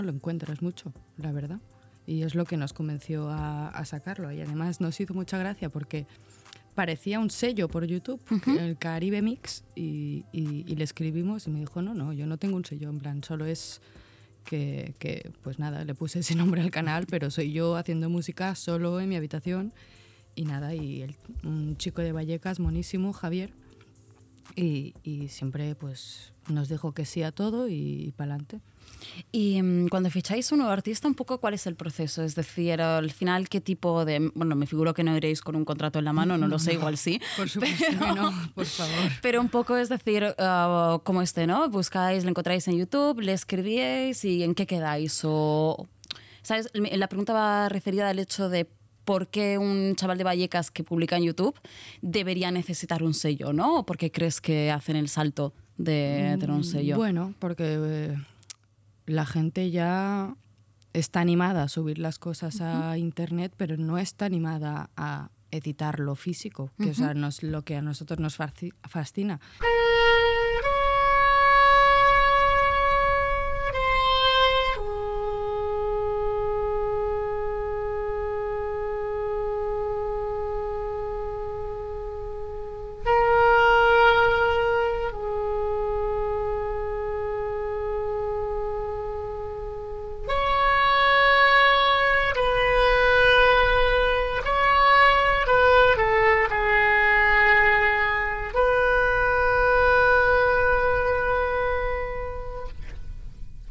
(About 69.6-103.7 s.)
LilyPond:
\new Staff \with { instrumentName = "oboe" } { \time 4/4 \tempo 4 = 58 ais'4 cis''2. | c''4 gis'2.~ | gis'1~ | gis'4 ais'2 gis'4~ |
gis'1 | cis''2 b'2 | cis''4 b'8 a'8 gis'2 | b'1 | }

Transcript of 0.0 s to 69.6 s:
lo encuentras mucho, la verdad. Y es lo que nos convenció a, a sacarlo. Y además nos hizo mucha gracia porque parecía un sello por YouTube, uh -huh. el Caribe Mix, y, y, y, le escribimos y me dijo, no, no, yo no tengo un sello, en plan, solo es que, que, pues nada, le puse ese nombre al canal, pero soy yo haciendo música solo en mi habitación y nada, y el, un chico de Vallecas, monísimo, Javier, y, y siempre pues nos dijo que sí a todo y, y para adelante. Y um, cuando ficháis un nuevo artista, un poco cuál es el proceso, es decir, al final qué tipo de, bueno, me figuro que no iréis con un contrato en la mano, no lo sé, igual sí. Por supuesto pero, que no, por favor. Pero un poco es decir, uh, como este, ¿no? Buscáis, le encontráis en YouTube, le escribíais y en qué quedáis o, ¿sabes? La pregunta va referida al hecho de por qué un chaval de Vallecas que publica en YouTube debería necesitar un sello, ¿no? ¿O por qué crees que hacen el salto de tener un sello? Bueno, porque eh, la gente ya está animada a subir las cosas a uh -huh. internet, pero no está animada a editar lo físico, que uh -huh. o sea, nos, lo que a nosotros nos fascina